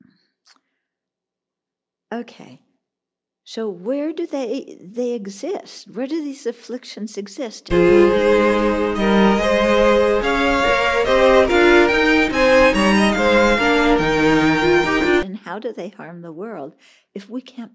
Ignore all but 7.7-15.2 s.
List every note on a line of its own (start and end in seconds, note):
7.70 7.88 F3
7.70 8.11 F4
7.70 8.97 G#4
7.70 8.95 C5
7.88 8.09 G3
8.11 8.96 G#3
8.11 9.37 D#4
8.95 9.37 G3
8.95 9.40 A#4
8.95 10.21 D#5
9.37 10.20 G#3
9.37 10.63 G#4
9.37 10.22 C5
10.21 10.63 C#4
10.21 11.05 C#5
10.21 11.04 F5
10.63 11.07 A#3
10.63 11.05 A#4
11.04 11.49 C4
11.04 11.47 G4
11.04 11.45 C5
11.04 11.46 D#5
11.45 11.90 D4
11.45 11.89 F4
11.45 12.29 A#4
11.45 11.87 F5
11.87 13.57 D#4
11.87 12.30 D#4
11.87 12.29 G5
12.30 12.72 C4
12.30 12.73 C5
12.30 12.74 G#5
12.73 13.15 G3
12.73 12.94 C#5
12.73 13.11 A#5
12.96 13.17 D#5
13.11 13.58 G#3
13.11 13.57 C5
13.11 13.95 F5
13.57 13.99 A#3
13.57 14.01 D4
13.57 15.23 A#4
13.98 14.83 D#3
13.98 14.62 D#4
13.98 15.23 G5
14.62 14.83 F4
14.83 15.04 D#4
14.83 15.02 G4
15.02 15.23 D4
15.02 15.23 F4